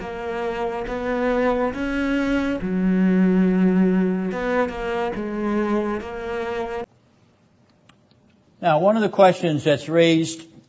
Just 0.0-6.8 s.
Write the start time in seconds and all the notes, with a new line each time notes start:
0.00 A#3
0.87 B3
1.73 C#4
2.61 F#3
4.32 B3
4.69 A#3
5.15 G#3
6.00 A#3